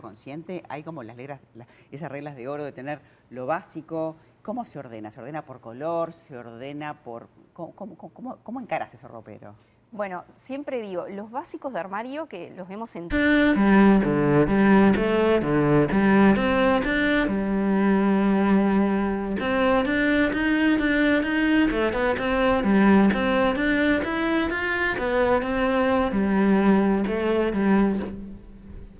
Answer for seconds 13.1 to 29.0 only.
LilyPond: \new Staff \with { instrumentName = "cello" } { \time 4/4 \tempo 4 = 129 d'4 g4 d4 g4 | a4 d4 g4 c'4 | d'4 g2.~ | g4. c'4 d'4 dis'8~ |
dis'8 d'4 dis'4 a8 b8 c'8~ | c'8 g4 c'4 d'4 e'8~ | e'8 f'4 b4 c'4. | g2 a4 g4 | }